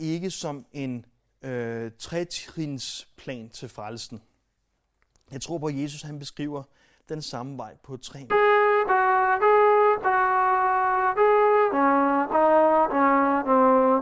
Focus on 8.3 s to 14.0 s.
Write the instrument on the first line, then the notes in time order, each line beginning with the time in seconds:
trombone
8.30 G#4
8.88 F#4
9.41 G#4
10.04 F#4
11.16 G#4
11.71 C#4
12.32 D#4
12.89 C#4
13.45 C4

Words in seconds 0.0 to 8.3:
ikke som en øh, trætrinsplan til frelsen. Jeg tror på, at Jesus han beskriver den samme vej på tre